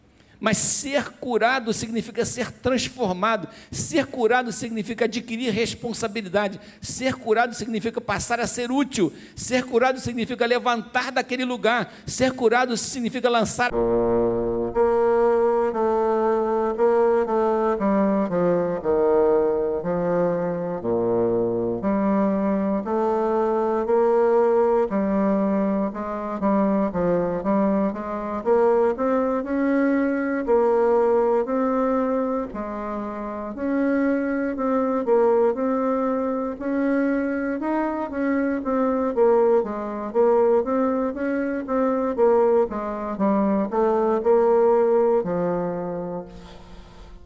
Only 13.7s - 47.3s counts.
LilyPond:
\new Staff \with { instrumentName = "bassoon" } { \time 4/4 \tempo 4 = 59 ais,4 ais4 a4 ais8 a8 | g8 f8 dis4 f4 ais,4 | g4 a4 ais4 g4 | gis8 g8 f8 g8 gis8 ais8 c'8 cis'8~ |
cis'8 ais4 c'4 gis4 cis'8~ | cis'8 c'8 ais8 c'4 cis'4 dis'8 | cis'8 c'8 ais8 gis8 ais8 c'8 cis'8 c'8 | ais8 gis8 g8 a8 ais4 f4 | }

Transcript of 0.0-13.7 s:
Mas ser curado significa ser transformado. Ser curado significa adquirir responsabilidade. Ser curado significa passar a ser útil. Ser curado significa levantar daquele lugar. Ser curado significa lançar